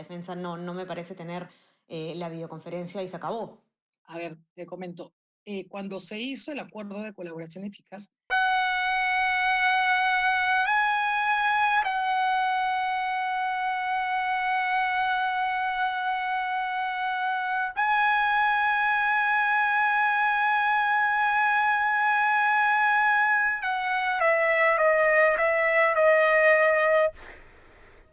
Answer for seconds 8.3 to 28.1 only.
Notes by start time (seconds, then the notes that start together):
8.30 F#5
10.65 G#5
11.84 F#5
17.75 G#5
23.62 F#5
24.20 E5
24.78 D#5
25.37 E5
25.95 D#5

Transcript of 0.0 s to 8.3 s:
defensa, no, no me parece tener eh, la videoconferencia y se acabó. A ver, te comento, eh, cuando se hizo el acuerdo de colaboración eficaz,